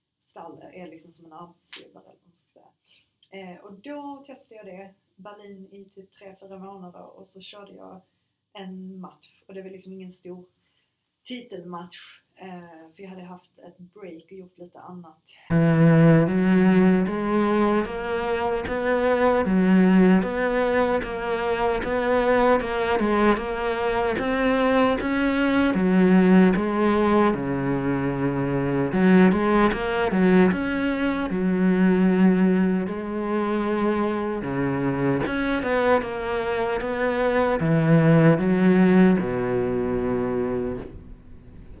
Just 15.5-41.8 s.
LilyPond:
\new Staff \with { instrumentName = "cello" } { \time 4/4 \tempo 4 = 76 e4 fis4 gis4 ais4 | b4 fis4 b4 ais4 | b4 ais8 gis8 ais4 c'4 | cis'4 fis4 gis4 cis4~ |
cis4 fis8 gis8 ais8 fis8 cis'4 | fis2 gis2 | cis4 cis'8 b8 ais4 b4 | e4 fis4 b,2 | }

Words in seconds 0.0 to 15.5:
stall är liksom som en arbetsgivare eller vad man ska säga. Eh, och då testade jag det, Berlin i typ 3-4 månader och så körde jag en match och det var liksom ingen stor titelmatch eh, för jag hade haft ett break och gjort lite annat,